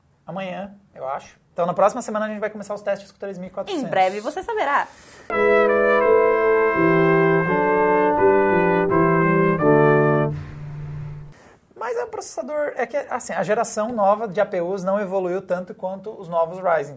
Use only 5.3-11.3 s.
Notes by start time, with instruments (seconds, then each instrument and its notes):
5.30 tuba G#3, trombone E4, horn B4, trumpet E5
5.68 trumpet D5
6.01 tuba A3, trumpet C5
6.40 horn A4
6.73 tuba E3, horn G4
7.45 tuba F#3, trombone D4, horn A4
8.16 tuba G3, horn G4, trumpet B4
8.50 tuba F3
8.88 tuba E3, trombone E4, trumpet C5
9.22 trombone G3
9.58 tuba D3, trombone A3, horn F#4, trumpet D5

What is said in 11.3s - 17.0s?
Mas é um processador... É que, assim, a geração nova de APUs não evoluiu tanto quanto os novos Ryzen,